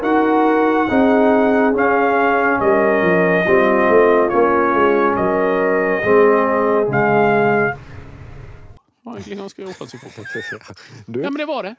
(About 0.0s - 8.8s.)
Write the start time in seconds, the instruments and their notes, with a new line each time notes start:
0.00 tuba D#4, trombone F#4, horn A#4, trumpet F#5
0.88 tuba C4, trombone D#4, horn G#4
1.73 trombone C#4, tuba C#4, trumpet F5
2.59 tuba G3, horn A#4, trumpet D#5
3.02 tuba F3
3.45 tuba G3, trombone C4, horn F4
3.88 tuba A3
4.29 tuba A#3, trombone C#4, trumpet C#5
4.73 tuba G#3
5.16 tuba F#3, horn A#4, trumpet D#5
6.02 tuba G#3, trombone C4, horn G#4
6.86 tuba C#3, trombone G#3, trumpet F5